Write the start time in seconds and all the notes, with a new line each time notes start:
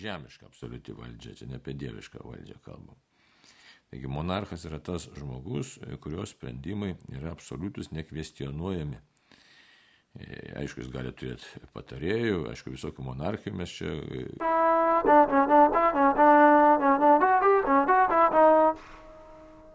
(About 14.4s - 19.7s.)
14.40 E4
15.06 D4
15.28 C#4
15.48 D4
15.74 E4
15.94 C#4
16.16 D4
16.79 C#4
16.99 D4
17.20 F#4
17.41 G4
17.66 C#4
17.87 F#4
18.10 E4
18.31 D#4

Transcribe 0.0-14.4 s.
Žemiška absoliuti valdžia, čia ne apie dievišką valdžią kalbam. Taigi monarchas yra tas žmogus, kurios sprendimai yra absoliutus, nekvestionuojami. Aišku, jis gali turėti patarėjų, aišku, visokių monarchijų mes čia e,